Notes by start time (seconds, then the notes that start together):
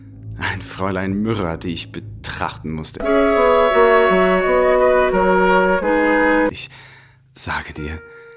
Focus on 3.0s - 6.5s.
3.00 C#4 G#4 C#5 E5
3.35 B3
3.70 A#3 F#4
4.09 F#3
4.40 B3 D#5
4.78 B4
5.11 F#3 A#4 C#5
5.80 G#3 D#4 G#4 B4